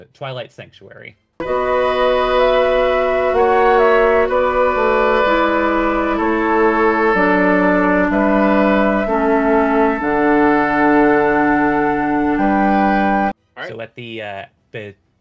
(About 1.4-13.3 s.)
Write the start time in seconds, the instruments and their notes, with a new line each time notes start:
1.40 bassoon B3, clarinet F#4, oboe B4, flute D#5
2.38 flute E5
3.33 bassoon A#3, oboe C#5, flute F#5
3.78 flute E5
4.28 bassoon B3, oboe B4, flute D5
4.75 bassoon A3
5.24 bassoon G#3, clarinet E4
6.17 bassoon A3, oboe A4, flute C#5
7.14 bassoon F#3, clarinet D4, flute D5
8.10 bassoon G3, oboe B4, flute E5
9.05 bassoon A3, clarinet C#4, oboe A4
9.98 bassoon D3, clarinet D4, flute F#5
12.37 bassoon G3, oboe B4, flute G5